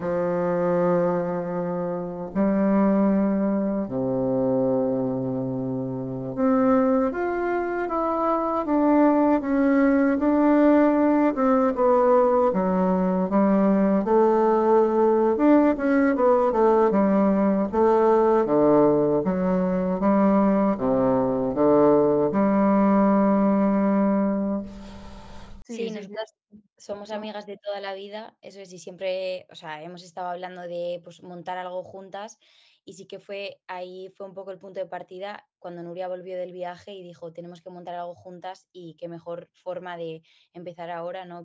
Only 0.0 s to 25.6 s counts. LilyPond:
\new Staff \with { instrumentName = "bassoon" } { \time 4/4 \tempo 4 = 78 f2. g4~ | g4 c2.~ | c16 c'4 f'4 e'4 d'8.~ | d'16 cis'4 d'4. c'8 b8.~ |
b16 fis4 g4 a4.~ a16 | d'8 cis'8 b8 a8 g4 a4 | d4 fis4 g4 c4 | d4 g2. | }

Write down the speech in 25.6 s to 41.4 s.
Sí, nosotras somos amigas de toda la vida, eso es, y siempre, o sea, hemos estado hablando de pues, montar algo juntas y sí que fue ahí fue un poco el punto de partida cuando Nuria volvió del viaje y dijo, tenemos que montar algo juntas y qué mejor forma de empezar ahora, ¿no?